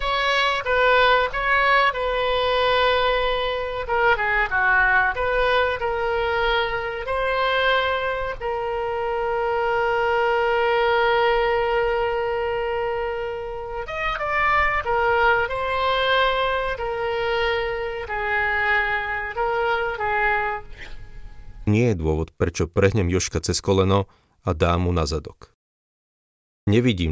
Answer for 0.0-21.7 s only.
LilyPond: \new Staff \with { instrumentName = "oboe" } { \time 4/4 \tempo 4 = 93 cis''4 b'4 cis''4 b'4~ | b'2 ais'8 gis'8 fis'4 | b'4 ais'2 c''4~ | c''4 ais'2.~ |
ais'1~ | ais'4. dis''8 d''4 ais'4 | c''2 ais'2 | gis'2 ais'4 gis'4 | }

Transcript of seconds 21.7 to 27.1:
nie je dôvod, prečo prehnem Joška cez koleno a dám mu na zadok. Nevidím